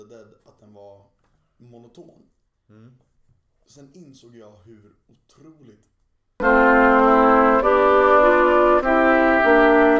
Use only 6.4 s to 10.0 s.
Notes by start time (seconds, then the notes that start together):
6.40 A3 C4 F4 C5
7.04 E4
7.61 B3 D4 G4 D5
8.21 F4
8.80 C4 E4 G4 E5
9.42 A#3 D4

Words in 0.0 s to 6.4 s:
Dead, att den var monoton. Mm. Sen insåg jag hur otroligt